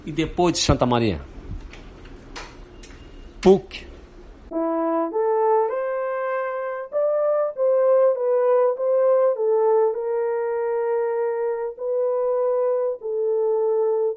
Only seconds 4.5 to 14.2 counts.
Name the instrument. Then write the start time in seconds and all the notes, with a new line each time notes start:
horn
4.51 E4
5.11 A4
5.69 C5
6.92 D5
7.56 C5
8.15 B4
8.76 C5
9.36 A4
9.94 A#4
11.77 B4
13.01 A4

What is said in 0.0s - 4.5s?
E depois de Santa Maria? PUC.